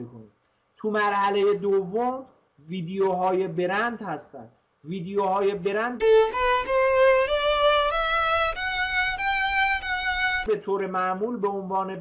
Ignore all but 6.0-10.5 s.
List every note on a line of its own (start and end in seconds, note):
6.00 6.30 A4
6.32 6.64 B4
6.66 7.27 C5
7.27 7.90 D5
7.90 8.54 E5
8.55 9.17 F#5
9.17 9.81 G5
9.81 10.45 F#5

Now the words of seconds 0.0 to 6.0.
کنیم. تو مرحله دوم ویدیوهای برند هستن. ویدیوهای برند